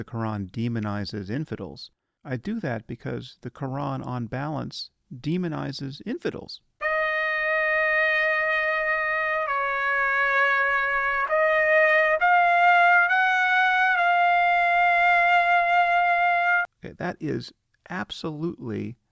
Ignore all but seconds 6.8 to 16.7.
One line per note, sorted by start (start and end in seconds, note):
6.81 9.47 D#5
9.47 11.26 C#5
11.28 12.18 D#5
12.20 13.08 F5
13.08 13.96 F#5
13.96 16.65 F5